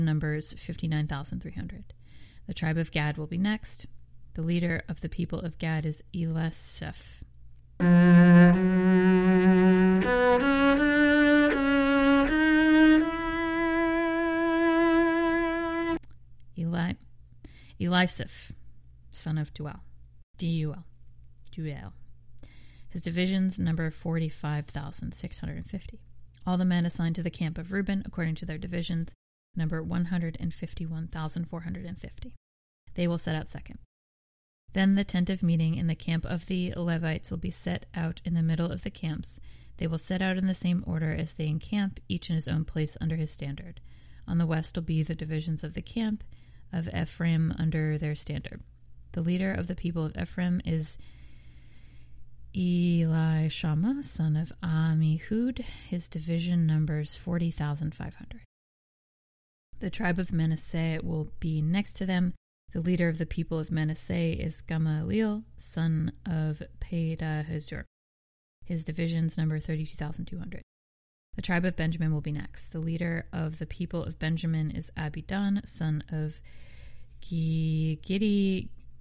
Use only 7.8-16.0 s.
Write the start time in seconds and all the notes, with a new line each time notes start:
7.80 F3
8.53 F#3
10.04 B3
10.40 C#4
10.77 D4
11.53 C#4
12.28 D#4
13.00 E4